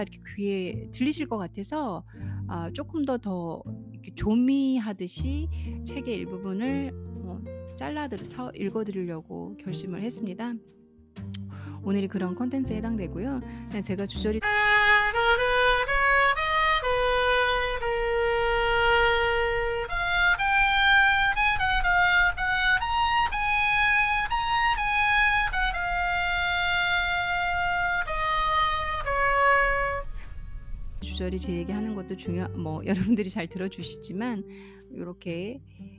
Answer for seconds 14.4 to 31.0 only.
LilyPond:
\new Staff \with { instrumentName = "oboe" } { \time 4/4 \tempo 4 = 123 gis'4. ais'8 b'4 cis''4 | dis''4 b'2 ais'4~ | ais'2.~ ais'16 f''8.~ | f''16 g''2 gis''8 fis''8 f''8.~ |
f''16 fis''4 ais''4 gis''4.~ gis''16~ | gis''16 ais''4 gis''4. fis''8 f''8.~ | f''1 | dis''2 cis''2 | }